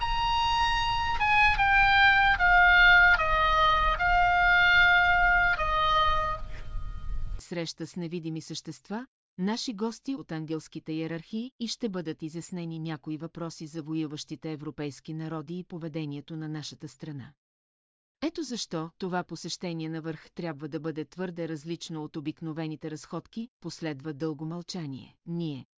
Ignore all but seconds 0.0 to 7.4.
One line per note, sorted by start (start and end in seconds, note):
0.00 1.19 A#5
1.19 1.57 G#5
1.57 2.37 G5
2.38 3.17 F5
3.17 3.97 D#5
3.98 5.57 F5
5.57 6.37 D#5